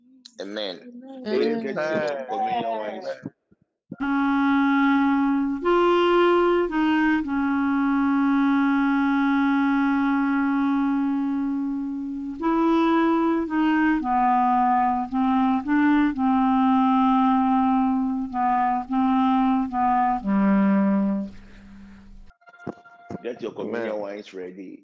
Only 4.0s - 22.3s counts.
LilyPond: \new Staff \with { instrumentName = "clarinet" } { \time 4/4 \tempo 4 = 111 cis'2. f'4~ | f'4 dis'4 cis'2~ | cis'1~ | cis'2.~ cis'8 e'8~ |
e'4. dis'4 b4.~ | b8 c'4 d'4 c'4.~ | c'2~ c'8 b4 c'8~ | c'4 b4 g2 | }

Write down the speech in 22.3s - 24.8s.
Get your communion wines ready.